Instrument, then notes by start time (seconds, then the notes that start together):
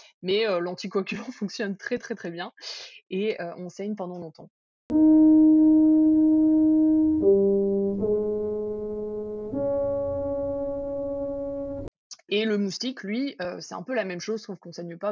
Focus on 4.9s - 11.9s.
tuba
4.90 D#4
7.20 G3
8.00 G#3
9.52 C#4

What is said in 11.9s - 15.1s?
Et le moustique, lui, euh, c'est un peu la même chose, sauf qu'on saigne pas